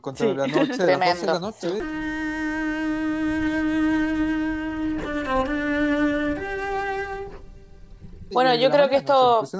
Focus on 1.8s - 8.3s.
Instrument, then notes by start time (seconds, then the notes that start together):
cello
1.80 D#4
5.04 D4
5.25 C4
5.46 D4
6.36 G4